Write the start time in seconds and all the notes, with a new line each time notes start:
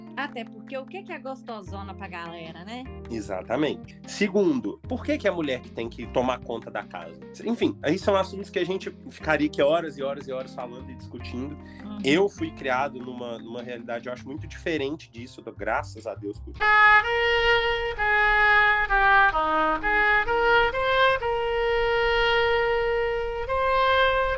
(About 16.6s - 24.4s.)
16.60 G#4
17.03 A#4
17.97 G#4
18.88 G4
19.32 D#4
19.82 G#4
20.26 A#4
20.72 C5
21.20 A#4
23.47 C5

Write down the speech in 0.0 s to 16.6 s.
Até porque o que é gostosona pra galera, né? Exatamente. Segundo, por que, que é a mulher que tem que tomar conta da casa? Enfim, aí são assuntos que a gente ficaria aqui horas e horas e horas falando e discutindo. Uhum. Eu fui criado numa, numa realidade, eu acho, muito diferente disso, graças a Deus por